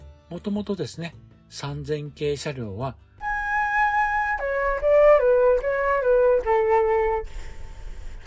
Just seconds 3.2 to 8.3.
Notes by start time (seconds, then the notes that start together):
3.20 G#5
4.39 C#5
4.81 D5
5.19 B4
5.61 C#5
6.01 B4
6.44 A4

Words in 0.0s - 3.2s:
もともとですね、3000系車両は